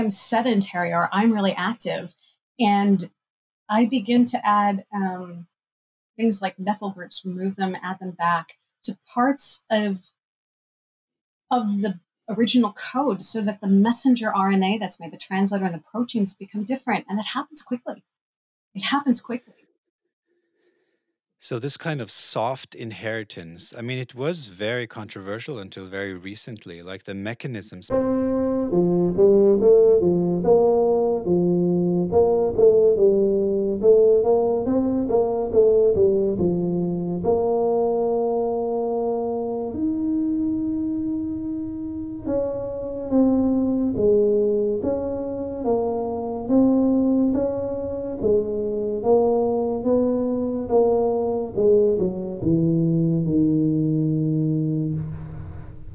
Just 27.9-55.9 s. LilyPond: \new Staff \with { instrumentName = "tuba" } { \time 4/4 \tempo 4 = 71 c'4 f8 g8 a8 f8 ais4 | f4 ais8 a8 g4 a8 ais8 | c'8 ais8 a8 g8 f4 ais4~ | ais2 dis'2~ |
dis'4 cis'4 c'4 gis4 | cis'4 ais4 c'4 cis'4 | gis4 ais4 b4 ais4 | gis8 fis8 e4 dis2 | }